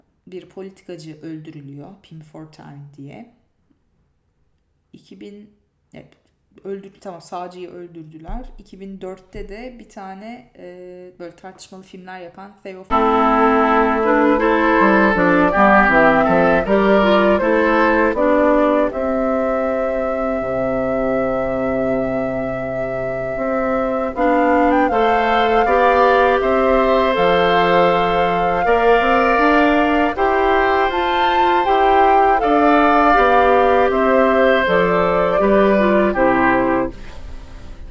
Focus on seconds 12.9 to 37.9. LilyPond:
<<
  \new Staff \with { instrumentName = "flute" } { \time 4/4 \tempo 4 = 80 a'4. b'8 c''4 d''4 | e''4 d''4 c''4 d''4 | e''1~ | e''2. f''8. g''16 |
f''2 e''4 f''4~ | f''2. g''4 | a''4 g''4 f''2 | e''4 d''2 c''4 | }
  \new Staff \with { instrumentName = "oboe" } { \time 4/4 e'2 a'4. g'8~ | g'8 a'8 ais'4 a'4 g'4~ | g'1~ | g'1 |
c''4 d''4 c''2~ | c''4 d''2 c''4~ | c''2 d''2 | c''2 b'4 g'4 | }
  \new Staff \with { instrumentName = "clarinet" } { \time 4/4 c'4. d'8 e'4 d'8 b8 | c'4 g'8 f'8 e'4 d'4 | c'1~ | c'2. d'4 |
a'4 g'2 a'4~ | a'4 ais'2 g'4 | f'4 g'4 a'4 g'4~ | g'4 a'4 g'8 f'8 e'4 | }
  \new Staff \with { instrumentName = "bassoon" } { \time 4/4 a2~ a8 g8 f8 g8 | e8 f8 g4 a4 b4 | c'2 c2~ | c2 c'4 b4 |
a4 b4 c'4 f4~ | f4 ais8 c'8 d'4 e'4 | f'4 e'4 d'4 b4 | c'4 f4 g4 c4 | }
>>